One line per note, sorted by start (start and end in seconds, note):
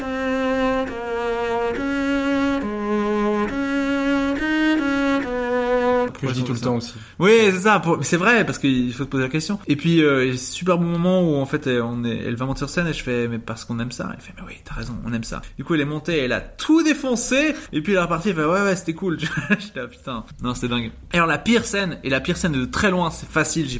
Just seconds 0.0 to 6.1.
0.00 0.87 C4
0.88 1.75 A#3
1.76 2.61 C#4
2.61 3.48 G#3
3.49 4.36 C#4
4.39 4.78 D#4
4.78 5.21 C#4
5.23 6.08 B3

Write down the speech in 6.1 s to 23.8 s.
que pourquoi je est-ce dis tout le temps aussi. oui, c'est ça. pour- mais C'est vrai parce qu'il faut se poser la question. Et puis, euh, il y a ce super bon moment où en fait, elle- on est, elle va monter sur scène et je fais, mais parce qu'on aime ça. Elle fait, mais oui, t'as raison, on aime ça. Du coup, elle est montée, elle a tout défoncé. Et puis elle est repartie, elle fait, ouais, ouais, c'était cool. J'étais là, putain, non, c'était dingue. Et alors la pire scène, et la pire scène de très loin, c'est facile, j'y